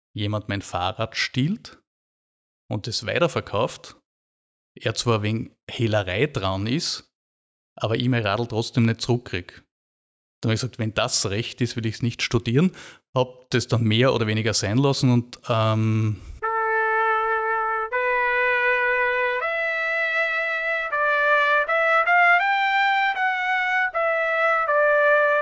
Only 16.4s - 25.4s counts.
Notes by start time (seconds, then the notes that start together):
16.42 A4
17.91 B4
19.40 E5
20.91 D5
21.67 E5
22.06 F5
22.39 G5
23.15 F#5
23.93 E5
24.67 D5